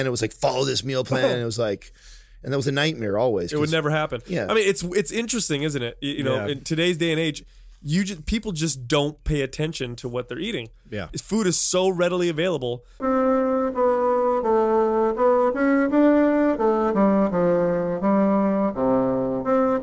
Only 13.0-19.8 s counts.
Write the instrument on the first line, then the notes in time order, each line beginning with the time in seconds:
bassoon
13.00 C4
13.74 B3
14.42 A3
15.16 B3
15.54 C#4
15.90 D4
16.57 A3
16.94 G3
17.30 F3
18.00 G3
18.74 C3
19.44 C4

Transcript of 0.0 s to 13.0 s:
It was like follow this meal plan. Uh-huh. And it was like, and that was a nightmare always. It would never happen. Yeah. I mean, it's it's interesting, isn't it? You, you know, Yeah. in today's day and age, you just people just don't pay attention to what they're eating. Yeah. food is so readily available